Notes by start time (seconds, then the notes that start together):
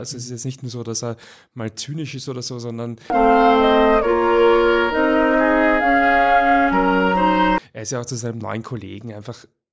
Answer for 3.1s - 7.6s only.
3.10 A3 C4 C5 F5
3.60 D#5
4.01 A#3 F4 A#4 C#5
4.90 C4 D#4 D#5
5.38 G#4
5.80 C#4 F5
6.70 F#3 A#4 A#5
7.15 D#4 C5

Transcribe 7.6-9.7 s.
er ist ja auch zu seinem neuen Kollegen einfach